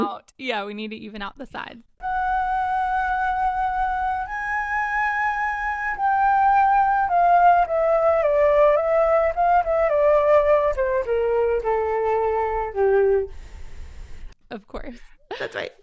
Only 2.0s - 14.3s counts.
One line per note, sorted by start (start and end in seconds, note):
2.00 4.26 F#5
4.26 5.96 G#5
5.96 7.09 G5
7.09 7.65 F5
7.66 8.22 E5
8.22 8.76 D5
8.76 9.33 E5
9.35 9.63 F5
9.64 9.89 E5
9.89 10.74 D5
10.76 11.04 C5
11.05 11.61 A#4
11.63 12.73 A4
12.73 13.29 G4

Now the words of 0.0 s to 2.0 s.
Out. Yeah, we need to even out the sides,